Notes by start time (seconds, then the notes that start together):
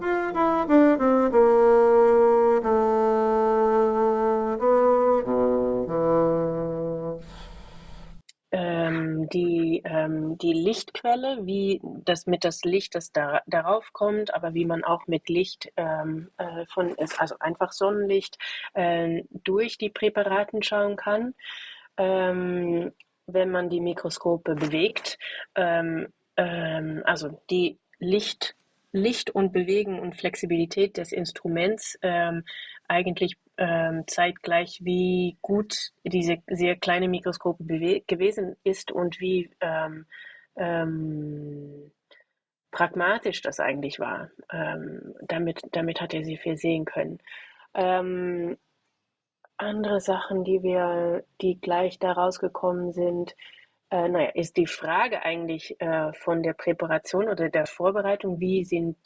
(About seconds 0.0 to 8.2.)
0.00 F4
0.34 E4
0.67 D4
0.98 C4
1.31 A#3
2.62 A3
4.59 B3
5.24 B2
5.86 E3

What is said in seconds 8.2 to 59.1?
ähm, die, ähm, die Lichtquelle, wie das mit das Licht, das da, darauf kommt, aber wie man auch mit Licht ähm, äh, von, also einfach Sonnenlicht, äh, durch die Präparaten schauen kann. Ähm, wenn man die Mikroskope bewegt, ähm, ähm, also die Licht, Licht und Bewegen und Flexibilität des Instruments eigentlich ähm, zeitgleich, wie gut diese sehr kleine Mikroskope gewesen ist und wie ähm, ähm, pragmatisch das eigentlich war. Ähm, damit, damit hat er sehr viel sehen können. Ähm, andere Sachen, die wir, die gleich da rausgekommen sind, äh, naja, ist die Frage eigentlich äh, von der Präparation oder der Vorbereitung, wie sind